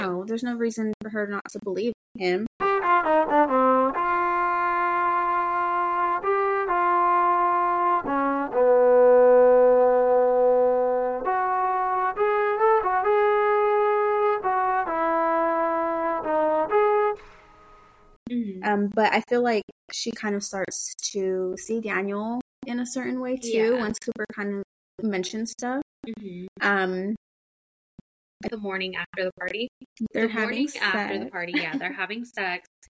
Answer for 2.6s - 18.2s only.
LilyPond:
\new Staff \with { instrumentName = "trombone" } { \time 4/4 \tempo 4 = 132 g'8 f'8 dis'8 d'8 c'4 f'4~ | f'1 | g'4 f'2. | cis'4 b2.~ |
b2. fis'4~ | fis'4 gis'4 a'8 fis'8 gis'4~ | gis'2 fis'4 e'4~ | e'2 dis'4 gis'4 | }